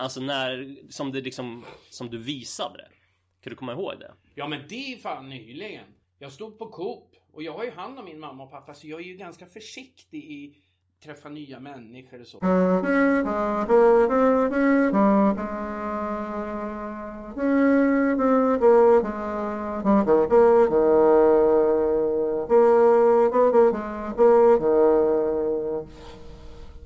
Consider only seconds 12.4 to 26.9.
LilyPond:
\new Staff \with { instrumentName = "bassoon" } { \time 4/4 \tempo 4 = 143 fis4 cis'4 gis4 ais4 | c'4 cis'4 g4 gis4~ | gis2.~ gis8. cis'16~ | cis'4.~ cis'16 c'4 ais4 gis16~ |
gis4.~ gis16 g8 dis8 ais4 dis16~ | dis1 | ais2 b8 ais8 gis4 | ais4 dis2. | }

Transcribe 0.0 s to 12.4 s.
Alltså när, som det liksom, som du visade det. Kan du komma ihåg det? Ja men det är fan nyligen. Jag stod på Coop och jag har ju hand om min mamma och pappa så jag är ju ganska försiktig i träffa nya människor och så.